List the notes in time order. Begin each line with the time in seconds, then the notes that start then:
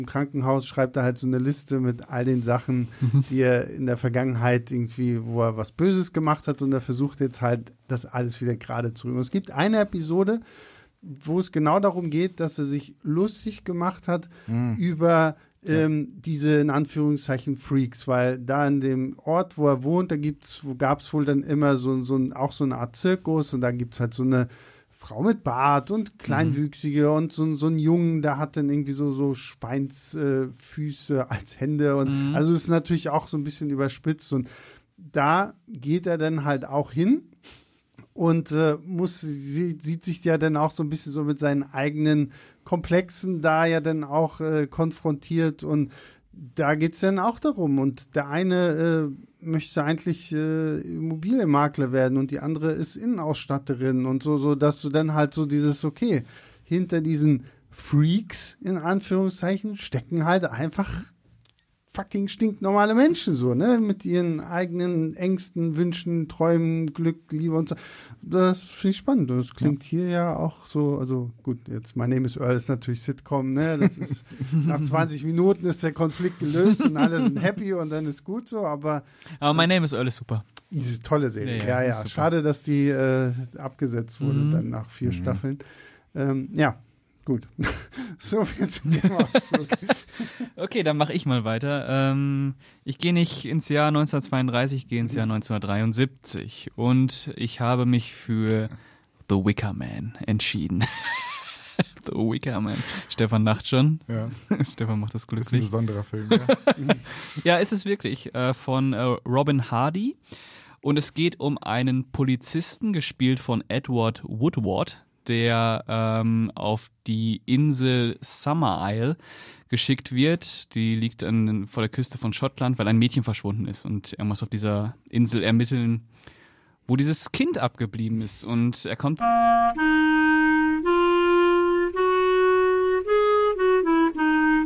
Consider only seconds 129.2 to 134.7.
129.20 A#3
129.75 D#4
130.82 F4
131.93 F#4
133.04 G#4
133.55 F#4
133.82 E4
134.15 D#4